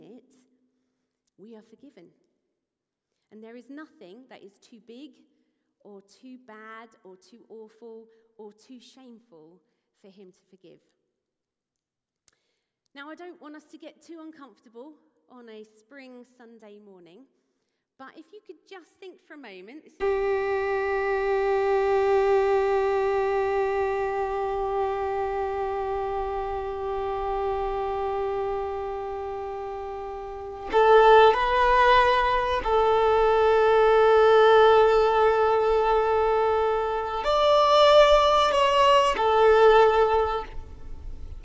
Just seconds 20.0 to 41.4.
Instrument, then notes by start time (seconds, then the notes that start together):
violin
20.00 G4
30.71 A4
31.33 B4
32.63 A4
37.23 D5
38.51 C#5
39.17 A4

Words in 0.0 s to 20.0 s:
it, we are forgiven. And there is nothing that is too big or too bad or too awful or too shameful for Him to forgive. Now, I don't want us to get too uncomfortable on a spring Sunday morning, but if you could just think for a moment, this